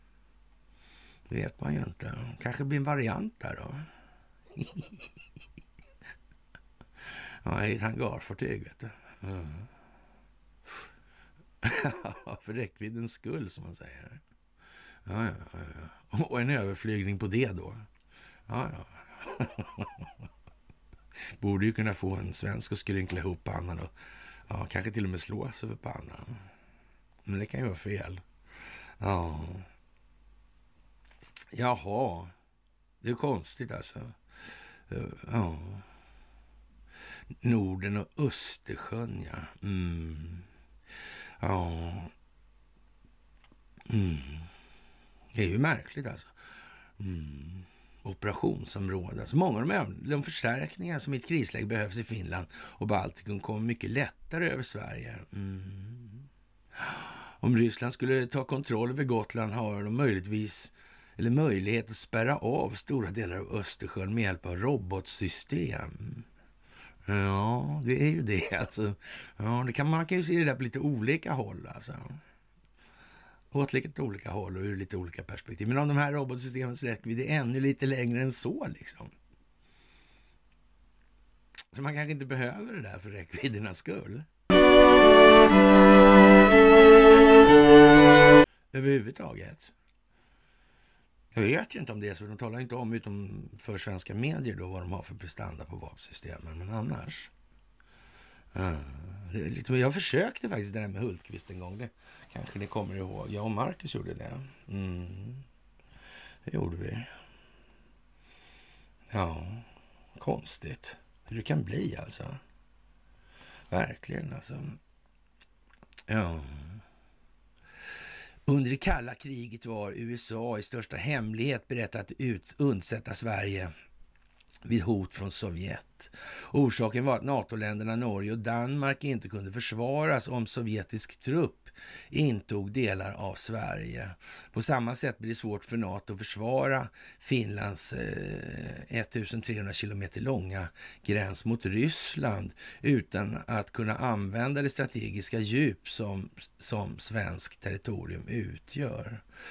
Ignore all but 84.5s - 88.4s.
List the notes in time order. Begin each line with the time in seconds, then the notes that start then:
84.50 B3 D4 F#4 D5
85.00 A3
85.49 G3 B4 E5
86.46 A3 C#4 A4
87.47 D3 D4 F#5
87.96 B4